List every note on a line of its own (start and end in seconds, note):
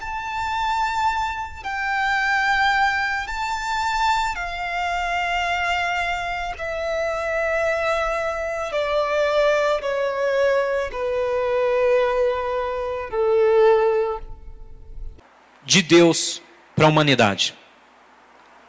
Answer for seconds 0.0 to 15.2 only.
0.00 1.63 A5
1.63 3.27 G5
3.27 4.35 A5
4.35 6.53 F5
6.58 8.72 E5
8.72 9.81 D5
9.81 10.90 C#5
10.92 13.10 B4
13.10 14.19 A4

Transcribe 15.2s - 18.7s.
de Deus para a humanidade.